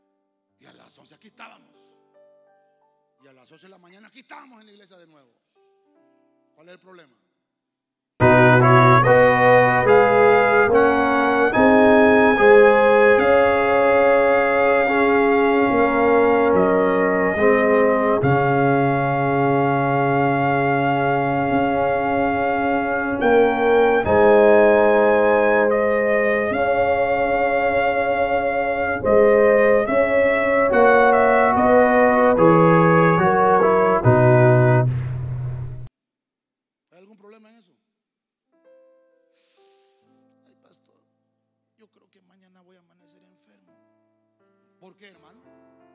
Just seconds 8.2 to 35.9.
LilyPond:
<<
  \new Staff \with { instrumentName = "trumpet" } { \time 4/4 \tempo 4 = 72 b'8 cis''8 dis''4 f''4 fis''4 | gis''2 f''2~ | f''2 dis''2 | f''1~ |
f''2 g''4 gis''4~ | gis''4 dis''4 f''2~ | f''4 dis''4 e''4 fis''8 e''8 | dis''4 cis''2 b'4 | }
  \new Staff \with { instrumentName = "horn" } { \time 4/4 fis'4 b'2 ais'4 | gis'4 c''4 cis''2 | gis'4 ais'2 gis'4~ | gis'1~ |
gis'2 ais'4 c''4~ | c''2 cis''2~ | cis''4 c''4 cis''2 | b'2 ais'4 fis'4 | }
  \new Staff \with { instrumentName = "trombone" } { \time 4/4 dis'8 e'8 fis'4 gis'4 cis'4 | dis'4 gis'2. | cis'2. c'4 | cis'1~ |
cis'2. dis'4~ | dis'4 gis'2.~ | gis'2. fis'4~ | fis'4 gis'4 fis'8 e'8 dis'4 | }
  \new Staff \with { instrumentName = "tuba" } { \time 4/4 b,4 b4 gis4 ais4 | c'4 gis4 cis'2~ | cis'4 ais4 fis4 gis4 | cis1 |
cis'2 ais4 gis4~ | gis2 cis'2~ | cis'4 gis4 cis'4 ais4 | b4 e4 fis4 b,4 | }
>>